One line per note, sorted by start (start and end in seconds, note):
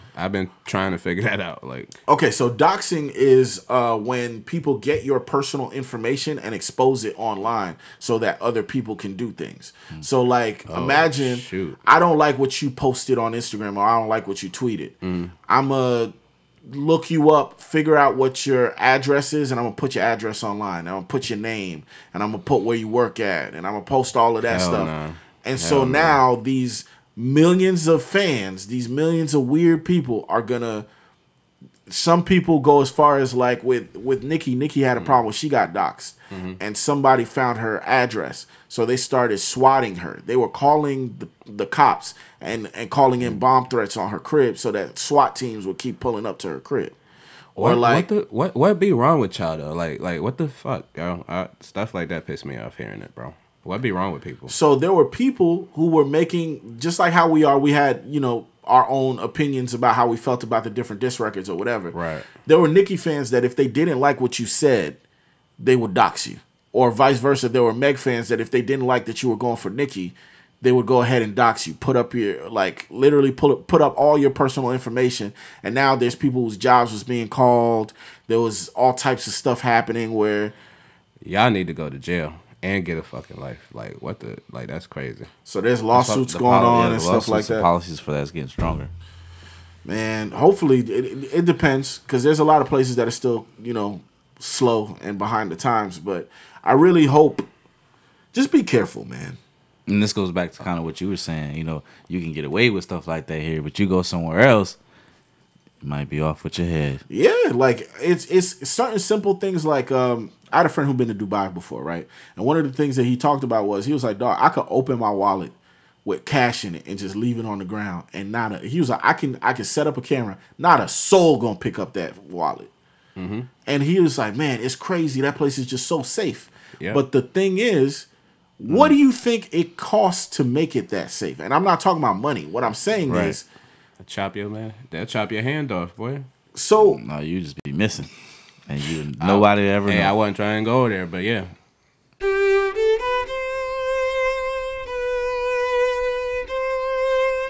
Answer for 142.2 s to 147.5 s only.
142.21 142.74 G4
142.74 142.99 A4
142.99 143.25 B4
143.27 144.85 C5
144.85 146.45 B4
146.48 147.50 C5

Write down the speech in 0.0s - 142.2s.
I've been trying to figure that out. Like, Okay, so doxing is uh, when people get your personal information and expose it online so that other people can do things. So, like, imagine shoot. I don't like what you posted on Instagram or I don't like what you tweeted. I'm going to look you up, figure out what your address is, and I'm to put your address online. I'm to put your name and I'm to put where you work at and I'm to post all of that Hell stuff. no. And so now these millions of fans, these millions of weird people are to some people go as far as like with with Nicki. Nicki had a mm-hmm. problem when she got doxxed, mm-hmm. and somebody found her address, so they started swatting her. They were calling the, the cops and and calling in mm-hmm. bomb threats on her crib, so that SWAT teams would keep pulling up to her crib. Or what, like, what the what what be wrong with y'all though? Like like what the fuck, yo? I, stuff like that piss me off hearing it, bro. What be wrong with people? so there were people who were making just like how we are. We had you know our own opinions about how we felt about the different disc records or whatever. Right. There were Nicki fans that if they didn't like what you said, they would dox you. Or vice versa, there were Meg fans that if they didn't like that you were going for Nicki, they would go ahead and dox you. Put up your like literally put put up all your personal information. And now there's people whose jobs was being called. There was all types of stuff happening where Y'all need to go to jail and get a fucking life. Like what the like that's crazy. so there's lawsuits The going on yeah, and stuff like that. Policies for that's getting stronger. Man, hopefully it, it, it depends because there's a lot of places that are still you know slow and behind the times. But I really hope, just be careful, man. And this goes back to kind of what you were saying. You know, you can get away with stuff like that here, but you go somewhere else, you might be off with your head. Yeah, like it's it's certain simple things like um I had a friend who'd been to Dubai before, right? And one of the things that he talked about was he was like, "Dog, I could open my wallet with cash in it and just leave it on the ground, and not a." He was like, "I can I can set up a camera, not a soul gonna pick up that wallet." Mm-hmm. And he was like, "Man, it's crazy. That place is just so safe." Yeah. But the thing is, what do you think it costs to make it that safe? And I'm not talking about money. What I'm saying Right. is, chop your man. They'll chop your hand off, boy. so No, you just be missing, and you nobody ever. Hey, know. I wasn't trying to go there, but yeah.